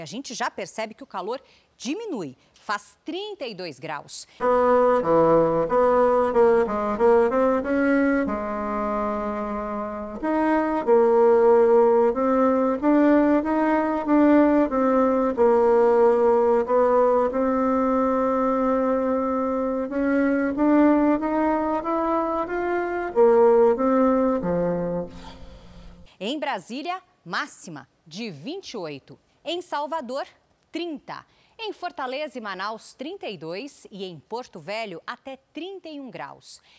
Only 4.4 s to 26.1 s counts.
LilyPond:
\new Staff \with { instrumentName = "bassoon" } { \time 4/4 \tempo 4 = 93 b4 e4 b4 ais8 gis8 | ais8 c'8 cis'4 gis2~ | gis4 dis'4 ais2 | c'4 d'4 dis'4 d'4 |
c'4 ais2 b4 | c'1 | cis'4 d'4 dis'4 e'4 | f'4 ais4 c'4 f4 | }